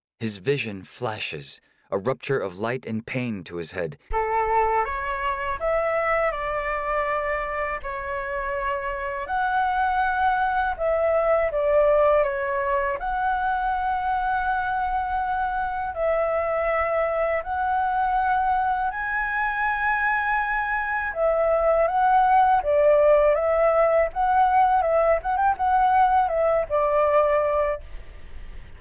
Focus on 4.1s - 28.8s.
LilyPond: \new Staff \with { instrumentName = "flute" } { \time 4/4 \tempo 4 = 81 a'4 cis''4 e''4 d''4~ | d''4 cis''2 fis''4~ | fis''4 e''4 d''4 cis''4 | fis''1 |
e''2 fis''2 | gis''2. e''4 | fis''4 d''4 e''4 fis''4 | e''8 fis''16 g''16 fis''4 e''8 d''4. | }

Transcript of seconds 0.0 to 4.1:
His vision flashes, a rupture of light and pain to his head.